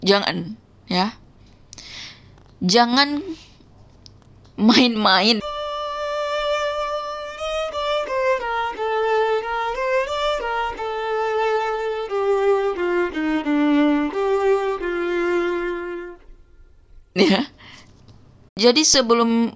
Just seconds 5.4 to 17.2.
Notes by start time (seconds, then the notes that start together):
5.40 D5
7.37 D#5
7.72 D5
8.07 C5
8.40 A#4
8.76 A4
9.41 A#4
9.75 C5
10.07 D5
10.39 A#4
10.77 A4
12.08 G4
12.76 F4
13.13 D#4
13.44 D4
14.12 G4
14.80 F4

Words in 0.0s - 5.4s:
jangan ya jangan main-main